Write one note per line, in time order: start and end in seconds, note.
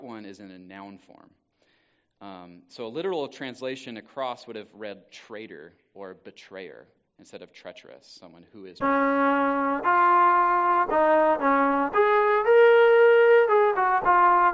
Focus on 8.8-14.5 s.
8.80 9.83 C#4
9.83 10.88 F4
10.90 11.39 D#4
11.39 11.91 C#4
11.94 12.45 G#4
12.45 13.48 A#4
13.48 13.74 G#4
13.75 14.02 F#4
14.05 14.54 F4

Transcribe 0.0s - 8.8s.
one is in a noun form. Um, so, a literal translation across would have read traitor or betrayer instead of treacherous, someone who is